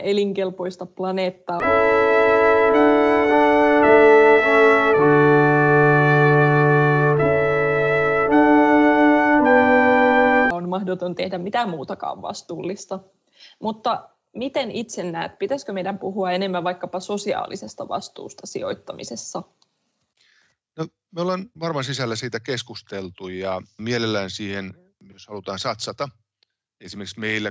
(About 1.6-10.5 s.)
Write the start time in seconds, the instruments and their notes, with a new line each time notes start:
1.60 tuba C#4, trombone E4, trumpet E5
1.66 horn A4
2.71 tuba D4, trumpet F#5
3.30 trombone D4
3.82 tuba A3, trumpet E5
4.41 trombone C#4
4.93 tuba D3, trombone F#4, trumpet D5
7.17 tuba C#4, trombone E4, trumpet E5
8.26 trombone D4, tuba D4, trumpet F#5
9.38 tuba B3, horn B4, trumpet G5